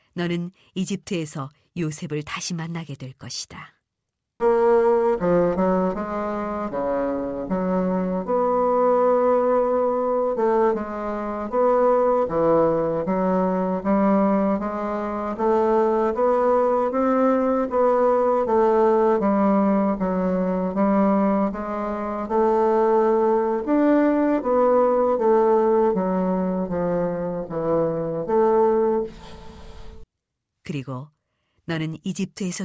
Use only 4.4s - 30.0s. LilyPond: \new Staff \with { instrumentName = "bassoon" } { \time 4/4 \tempo 4 = 78 ais4 f8 fis8 gis4 cis4 | fis4 b2~ b8. a16~ | a16 gis4 b4 e4 fis8.~ | fis16 g4 gis4 a4 b8.~ |
b16 c'4 b4 a4 g8.~ | g16 fis4 g4 gis4 a8.~ | a4 d'4 b4 a4 | fis4 f4 e4 a4 | }